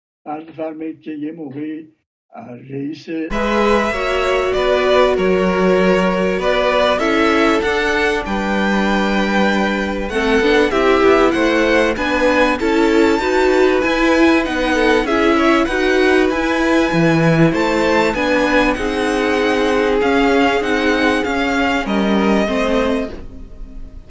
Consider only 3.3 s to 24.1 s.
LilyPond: <<
  \new Staff \with { instrumentName = "violin" } { \time 4/4 \tempo 4 = 97 e''2 d''4 cis''4~ | cis''4 d''4 e''4 fis''4 | g''2. fis''4 | e''4 fis''4 gis''4 a''4~ |
a''4 gis''4 fis''4 e''4 | fis''4 gis''2 a''4 | gis''4 fis''2 f''4 | fis''4 f''4 dis''2 | }
  \new Staff \with { instrumentName = "violin" } { \time 4/4 b'4 cis''4 b'4 ais'4~ | ais'4 b'4 a'2 | b'2. a'4 | g'4 c''4 b'4 a'4 |
b'2~ b'8 a'8 gis'8 cis''8 | b'2. c''4 | b'4 gis'2.~ | gis'2 ais'4 c''4 | }
  \new Staff \with { instrumentName = "viola" } { \time 4/4 gis'4 fis'2.~ | fis'2 e'4 d'4~ | d'2. c'8 d'8 | e'2 d'4 e'4 |
fis'4 e'4 dis'4 e'4 | fis'4 e'2. | d'4 dis'2 cis'4 | dis'4 cis'2 c'4 | }
  \new Staff \with { instrumentName = "cello" } { \time 4/4 gis4 ais4 b4 fis4~ | fis4 b4 cis'4 d'4 | g2. a8 b8 | c'8 b8 a4 b4 cis'4 |
dis'4 e'4 b4 cis'4 | dis'4 e'4 e4 a4 | b4 c'2 cis'4 | c'4 cis'4 g4 a4 | }
>>